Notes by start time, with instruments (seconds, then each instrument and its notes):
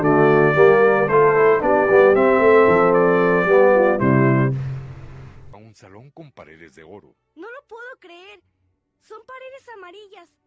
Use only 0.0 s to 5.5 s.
0.00 tuba D3, trombone A3, horn F#4, trumpet D5
0.54 tuba G3, trombone A#3, horn G4
0.80 horn A#4
1.06 tuba A3, trombone F4, horn A4, trumpet C5
1.35 trombone E4
1.60 tuba B3, trombone D4, horn G4, trumpet D5
1.89 tuba G3, trombone B3
2.14 tuba C4, trombone C4, trumpet E5
2.38 tuba A3, horn A4
2.67 tuba F3
2.93 trumpet D5
3.45 tuba G3, trombone B3, horn G4
3.74 horn F4
3.97 tuba C3, trombone G3, horn E4, trumpet C5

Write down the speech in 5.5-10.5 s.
a un salón con paredes de oro. No lo puedo creer. Son paredes amarillas.